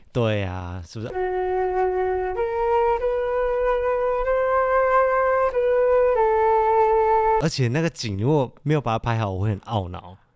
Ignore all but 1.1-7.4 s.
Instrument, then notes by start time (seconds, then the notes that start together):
flute
1.10 F#4
2.35 A#4
2.99 B4
4.24 C5
5.52 B4
6.15 A4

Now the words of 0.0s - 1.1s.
对啊，是不是？